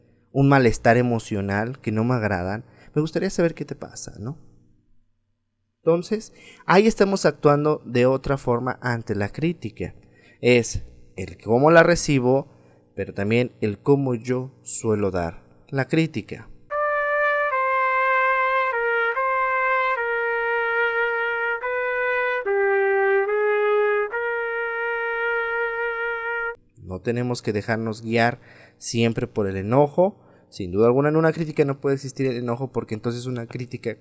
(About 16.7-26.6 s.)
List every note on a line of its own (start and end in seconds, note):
16.70 17.51 D5
17.51 18.72 C5
18.72 19.14 A#4
19.15 19.96 C5
19.96 21.61 A#4
21.61 22.43 B4
22.45 23.26 G4
23.26 24.09 G#4
24.12 26.55 A#4